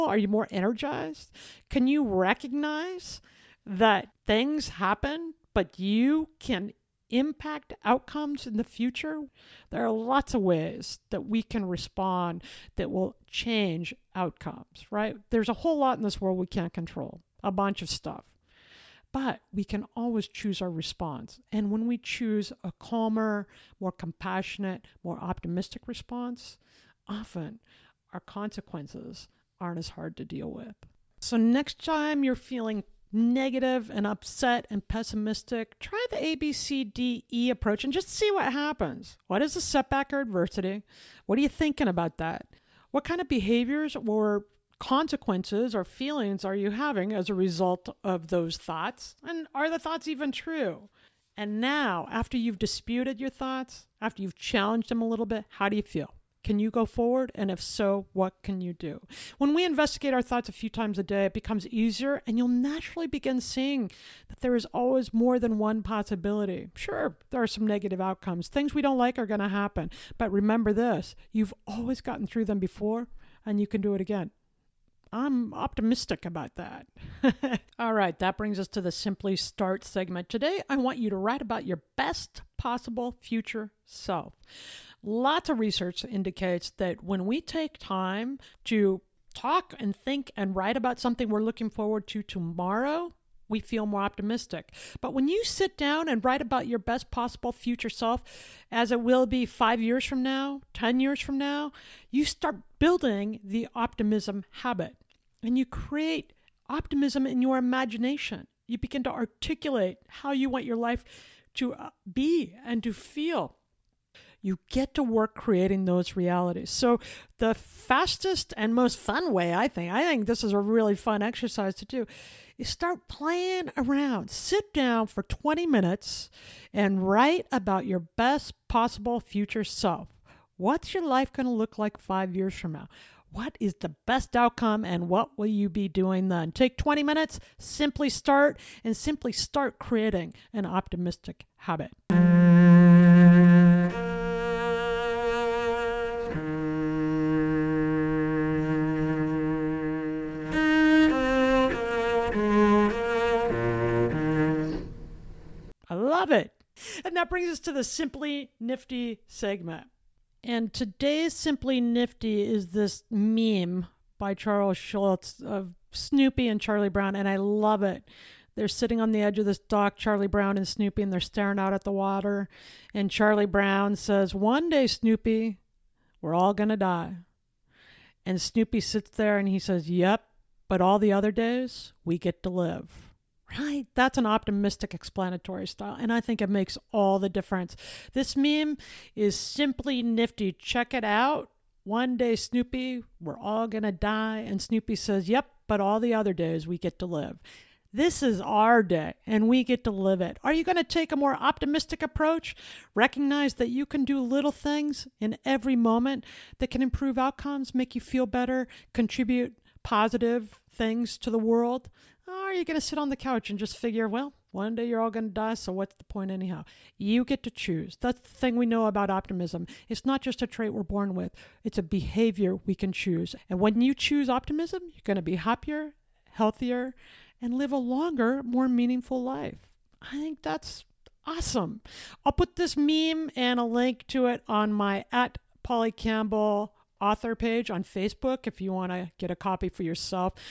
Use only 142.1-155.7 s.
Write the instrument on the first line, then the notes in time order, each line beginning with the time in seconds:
cello
142.10 F3
143.90 A#3
146.34 D#3
150.52 D#4
151.10 C4
151.72 A#3
152.32 G#3
152.90 A#3
153.50 A#2
154.11 D#3